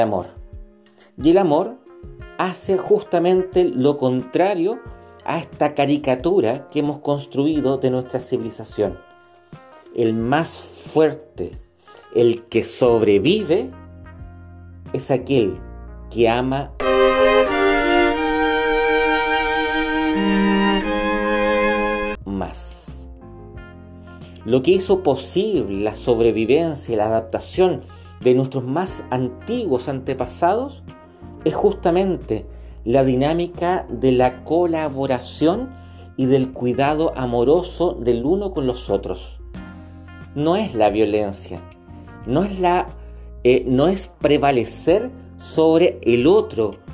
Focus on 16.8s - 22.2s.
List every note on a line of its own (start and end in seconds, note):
16.80 17.47 C4
16.80 17.14 G4
16.80 17.46 C5
16.80 17.48 D#5
17.15 17.45 G#4
17.45 18.13 D4
17.45 17.78 G4
17.45 20.79 A#4
17.45 18.16 F5
17.82 18.13 F4
18.13 20.13 D#4
18.13 22.13 D#4
18.13 20.16 G5
20.14 20.80 G3
20.14 20.82 A#5
20.82 22.15 G#3
20.82 22.15 C5
20.82 22.15 G#5